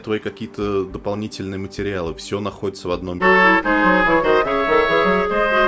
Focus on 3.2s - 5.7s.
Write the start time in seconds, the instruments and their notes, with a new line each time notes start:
3.20 bassoon F#3, clarinet F#4, oboe A4, flute C#5
3.42 clarinet E4
3.62 bassoon G#3, clarinet D#4, oboe G#4, flute C5
3.83 bassoon F#3
4.05 bassoon E3, clarinet E4, flute C#5
4.21 bassoon D#3, clarinet F#4, oboe C5, flute D#5
4.44 bassoon C#3, clarinet G#4, oboe C#5, flute E5
4.67 bassoon D#3, clarinet A4
4.87 bassoon E3, clarinet G#4
5.04 bassoon F#3
5.29 bassoon G#3, oboe C5, flute D#5
5.50 clarinet F#4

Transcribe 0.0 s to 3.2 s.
твои какие-то дополнительные материалы, все находится в одном